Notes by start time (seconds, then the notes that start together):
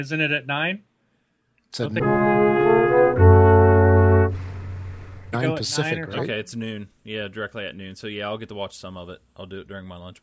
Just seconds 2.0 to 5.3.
2.00 C#3 G#3 F4 G#4
2.61 A3
2.88 B3
3.16 F#2 A3 C#4 F#4